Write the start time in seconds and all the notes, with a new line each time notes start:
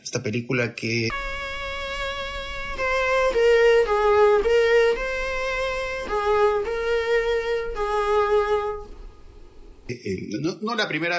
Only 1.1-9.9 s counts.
1.10 C#5
2.77 C5
3.33 A#4
3.85 G#4
4.44 A#4
4.96 C5
6.08 G#4
6.65 A#4
7.74 G#4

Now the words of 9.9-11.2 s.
eh, no, no, la primera